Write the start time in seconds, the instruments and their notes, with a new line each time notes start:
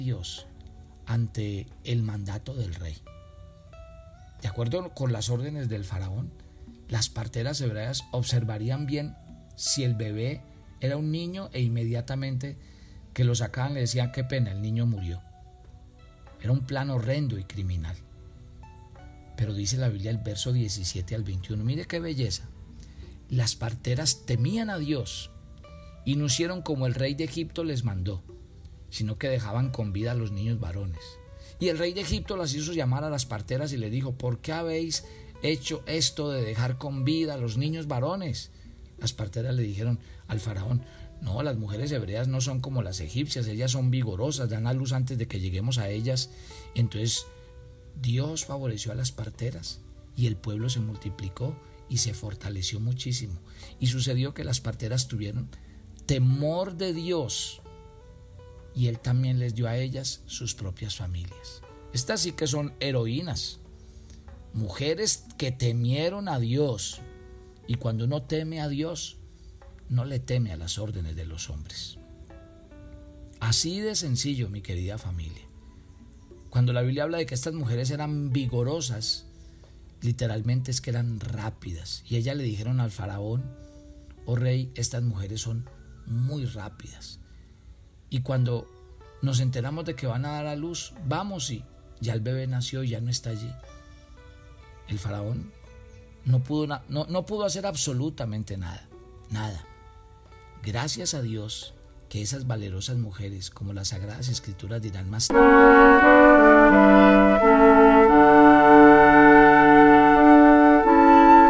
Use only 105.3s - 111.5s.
105.30 bassoon A#3, clarinet C#4, oboe F#4, flute C#5
105.99 bassoon B3, clarinet D4, flute D5
106.36 bassoon A3
106.69 bassoon G3, oboe B4, flute E5
107.39 bassoon A3, clarinet C#4, oboe A4
108.06 bassoon D3, clarinet D4, flute F#5
110.13 bassoon D4
110.84 bassoon C#4, clarinet E4, flute A5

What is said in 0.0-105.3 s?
Dios ante el mandato del rey. De acuerdo con las órdenes del faraón, las parteras hebreas observarían bien si el bebé era un niño e inmediatamente que lo sacaban le decían qué pena, el niño murió. Era un plan horrendo y criminal. Pero dice la Biblia el verso 17 al 21, mire qué belleza. Las parteras temían a Dios y no hicieron como el rey de Egipto les mandó, sino que dejaban con vida a los niños varones. Y el rey de Egipto las hizo llamar a las parteras y le dijo, ¿por qué habéis hecho esto de dejar con vida a los niños varones? Las parteras le dijeron al faraón, no, las mujeres hebreas no son como las egipcias, ellas son vigorosas, dan a luz antes de que lleguemos a ellas. Entonces Dios favoreció a las parteras y el pueblo se multiplicó y se fortaleció muchísimo. Y sucedió que las parteras tuvieron temor de Dios y Él también les dio a ellas sus propias familias. Estas sí que son heroínas, mujeres que temieron a Dios. Y cuando uno teme a Dios, no le teme a las órdenes de los hombres. Así de sencillo, mi querida familia. Cuando la Biblia habla de que estas mujeres eran vigorosas, literalmente es que eran rápidas. Y ellas le dijeron al faraón, oh rey, estas mujeres son muy rápidas. Y cuando nos enteramos de que van a dar a luz, vamos y ya el bebé nació y ya no está allí. El faraón no pudo, no, no pudo hacer absolutamente nada, nada. Gracias a Dios, que esas valerosas mujeres, como las Sagradas Escrituras dirán más